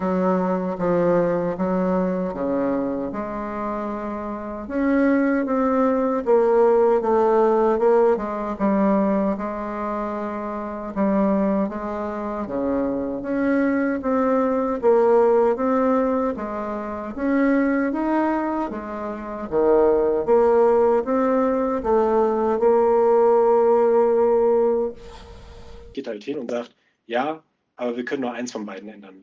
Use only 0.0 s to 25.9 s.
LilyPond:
\new Staff \with { instrumentName = "bassoon" } { \time 4/4 \tempo 4 = 77 fis4 f4 fis4 cis4 | gis2 cis'4 c'4 | ais4 a4 ais8 gis8 g4 | gis2 g4 gis4 |
cis4 cis'4 c'4 ais4 | c'4 gis4 cis'4 dis'4 | gis4 dis4 ais4 c'4 | a4 ais2. | }